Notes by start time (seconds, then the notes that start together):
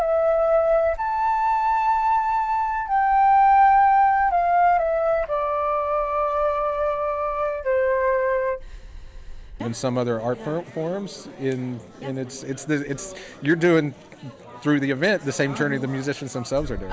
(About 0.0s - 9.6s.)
0.00 E5
0.97 A5
2.87 G5
4.30 F5
4.78 E5
5.27 D5
7.64 C5